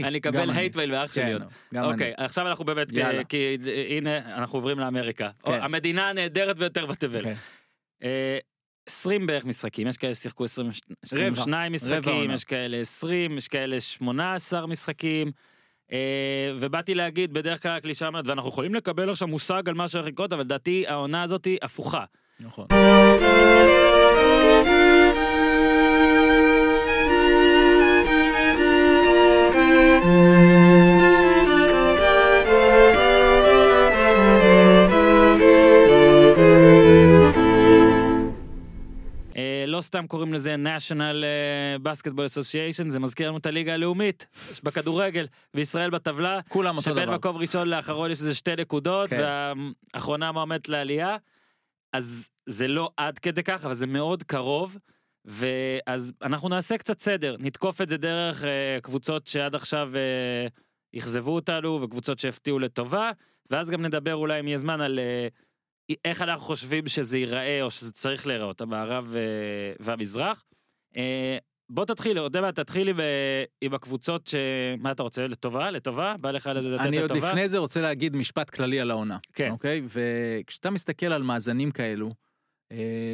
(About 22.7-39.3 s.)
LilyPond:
<<
  \new Staff \with { instrumentName = "violin" } { \time 4/4 \tempo 4 = 123 d''4 f''4 d''4 dis''4 | f''4 g''2.~ | g''8 gis''8 ais''4. gis''8 g''8 gis''8 | ais''2 g''4 a''4~ |
a''2. g''4 | f''2 e''2 | d''4 e''4 c''4 d''4 | c''4 b'4 a'2 | }
  \new Staff \with { instrumentName = "violin" } { \time 4/4 ais'4 c''4. ais'4 a'8 | ais'1~ | ais'1~ | ais'4 d''4 c''2~ |
c''2 d''2 | c''4 d''2 c''4~ | c''4 b'4 a'2 | gis'8 a'4 gis'8 e'2 | }
  \new Staff \with { instrumentName = "viola" } { \time 4/4 g'4 f'2 dis'4 | f'4 dis'2.~ | dis'4 f'2 dis'4 | f'2 e'4 f'4~ |
f'2. g'4 | a'4 g'2 a'4~ | a'4 e'2 f'4 | e'4.~ e'16 d'16 c'2 | }
  \new Staff \with { instrumentName = "cello" } { \time 4/4 g4 a4 ais4 c'4 | d'4 dis'2.~ | dis'4 d'2 dis'4 | d'4 ais4 c'4 f4~ |
f4 f'8 e'8 d'8 c'8 ais4 | a4 b4 c'8 b8 a8 g8 | fis4 gis4 a4 d4 | e4 e,4 a,2 | }
>>